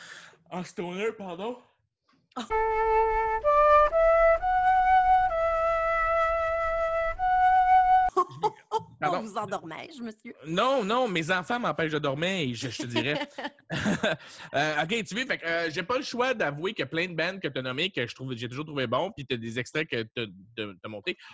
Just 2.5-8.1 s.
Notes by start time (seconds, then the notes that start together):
2.50 A4
3.43 D5
3.91 E5
4.39 F#5
5.29 E5
7.16 F#5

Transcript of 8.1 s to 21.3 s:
On vous endormais-je, monsieur? Non, non, mes enfants m'empêchent de dormir je, je te dirais. Euh, ok, tu vois, fait que, euh, j'ai pas le choix d'avouer a plein de bands que tu as nommées que je trouve, j'ai toujours trouvé bon, puis tu as des extraits que tu as montrés.